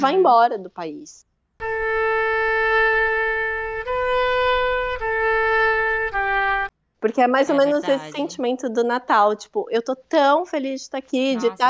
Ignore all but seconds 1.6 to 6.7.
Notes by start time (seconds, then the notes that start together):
1.60 A4
3.85 B4
5.00 A4
6.12 G4